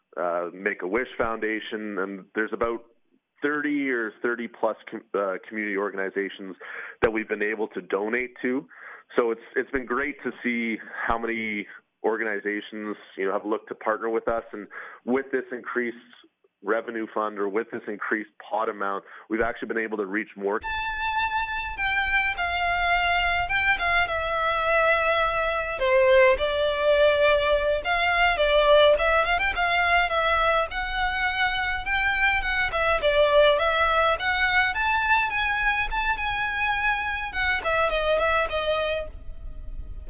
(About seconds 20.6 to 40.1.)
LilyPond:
\new Staff \with { instrumentName = "violin" } { \time 4/4 \tempo 4 = 104 a''2 g''4 f''4~ | f''4 g''8 f''8 e''2~ | e''4 c''4 d''2~ | d''8 f''4 d''4 e''8 f''16 g''16 f''8~ |
f''8 e''4 fis''2 g''8~ | g''8 fis''8 e''8 d''4 e''4 fis''8~ | fis''8 a''4 gis''4 a''8 gis''4~ | gis''4 fis''8 e''8 dis''8 e''8 dis''4 | }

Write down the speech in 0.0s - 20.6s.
uh, Make a Wish Foundation, and there's about 30 or 30 plus com- uh, community organizations that we've been able to donate to. So it's it's been great to see how many organizations you know have looked to partner with us, and with this increased revenue fund or with this increased pot amount, we've actually been able to reach more